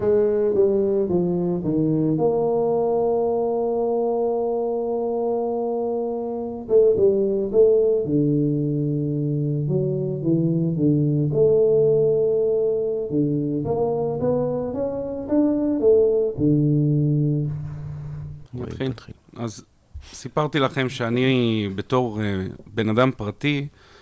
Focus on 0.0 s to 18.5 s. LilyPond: \new Staff \with { instrumentName = "tuba" } { \time 4/4 \tempo 4 = 110 gis4 g4 f4 dis4 | ais1~ | ais1~ | ais16 a8 g4 a4 d4~ d16~ |
d4.~ d16 fis4 e4 d16~ | d8. a2.~ a16 | d4 ais4 b4 cis'4 | d'4 a4 d2 | }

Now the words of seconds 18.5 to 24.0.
תתחיל. אז סיפרתי לכם שאני בתור אה, בן אדם פרטי,